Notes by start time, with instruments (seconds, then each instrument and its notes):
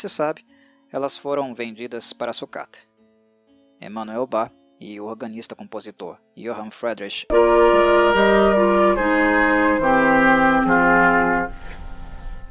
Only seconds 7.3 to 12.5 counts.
7.30 bassoon A#3, clarinet F4, oboe A#4, flute D5
7.71 bassoon G#3
8.13 bassoon G3, clarinet G4, flute D#5
8.54 clarinet F4, flute D5
8.95 bassoon G#3, clarinet D#4, oboe G#4, flute C5
9.78 bassoon E3, clarinet C4, oboe G4
10.64 bassoon F3, oboe F4, flute G#4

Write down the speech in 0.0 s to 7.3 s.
se sabe, elas foram vendidas para sucata. Emanuel Bach e o organista-compositor Johann Friedrich